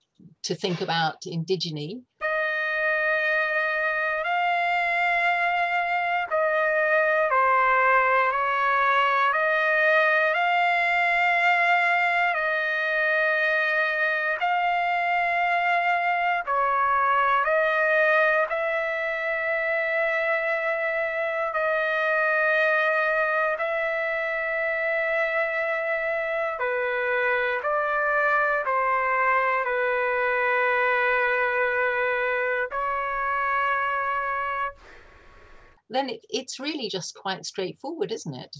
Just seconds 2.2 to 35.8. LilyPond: \new Staff \with { instrumentName = "trumpet" } { \time 4/4 \tempo 4 = 59 dis''2 f''2 | dis''4 c''4 cis''4 dis''4 | f''2 dis''2 | f''2 cis''4 dis''4 |
e''2. dis''4~ | dis''4 e''2. | b'4 d''4 c''4 b'4~ | b'2 cis''2 | }